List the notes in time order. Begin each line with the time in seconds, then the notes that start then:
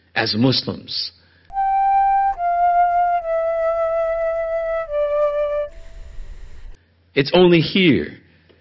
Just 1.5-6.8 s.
1.50 G5
2.36 F5
3.19 E5
4.86 D5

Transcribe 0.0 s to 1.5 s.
as Muslims.